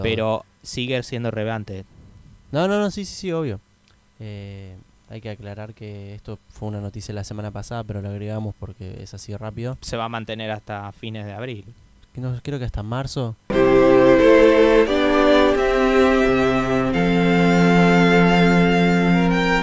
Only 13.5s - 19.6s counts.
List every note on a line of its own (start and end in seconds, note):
13.50 14.18 C3
13.50 14.88 E4
13.50 14.18 G4
13.50 14.86 C5
14.18 14.86 A3
14.18 14.86 A4
14.86 15.54 B3
14.86 15.56 D4
14.86 16.91 G4
14.86 15.54 D5
15.55 16.23 C4
15.55 19.63 C4
15.55 16.92 E5
16.25 16.93 C3
16.92 19.63 F3
16.92 19.13 A4
16.92 19.29 F5
19.13 19.63 A#4
19.29 19.63 G5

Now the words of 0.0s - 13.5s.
Pero sigue siendo relevante. No, no, no, sí, sí, sí, obvio. Eh, hay que aclarar que esto fue una noticia la semana pasada, pero lo agregamos porque es así rápido. Se va a mantener hasta fines de abril. No, creo que hasta marzo.